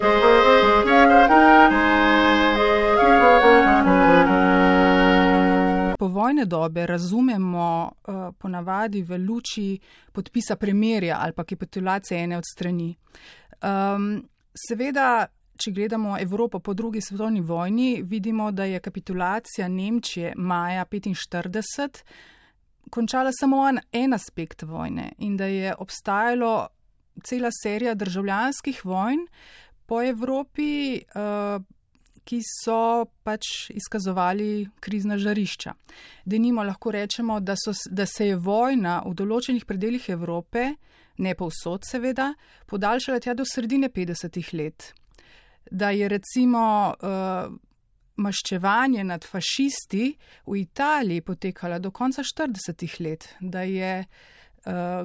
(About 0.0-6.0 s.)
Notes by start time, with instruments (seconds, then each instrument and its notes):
0.00 bassoon G#3, clarinet G#4, oboe C5, flute D#5
0.20 bassoon A#3
0.43 bassoon C4
0.62 bassoon G#3
0.84 bassoon C#4, oboe C#5, flute F5
1.09 oboe C5
1.27 bassoon D#4, clarinet D#4, oboe A#4, flute G5
1.69 bassoon G#3, oboe C5, flute G#5
2.54 clarinet G#4, flute D#5
2.97 bassoon C#4, oboe C#5, flute F5
3.19 bassoon B3
3.39 bassoon A#3, clarinet C#4, flute F#5
3.65 bassoon G#3
3.83 bassoon F#3, oboe B4, flute G#5
4.05 bassoon F3
4.24 bassoon F#3, oboe A#4, flute F#5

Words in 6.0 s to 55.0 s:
po vojne dobe razumemo ponavadi v luči podpisa premirja ali pa kapitulacije ene od strani. Um, seveda, če gledamo Evropo po drugi svetovni vojni, vidimo, da je kapitulacija Nemčije maja 1945 končala samo en, en aspekt vojne in da je obstajalo cela serija državljanskih vojn po Evropi. Uh, ki so pač izkazovali krizna žarišča. Denimo lahko rečemo, da, so, da se je vojna v določenih predeljih Evrope, ne povsod seveda, podaljšala tja do sredine 50-ih let. Da je recimo uh, maščevanje nad fašisti v Italiji potekala do konca 40-ih let, da je uh,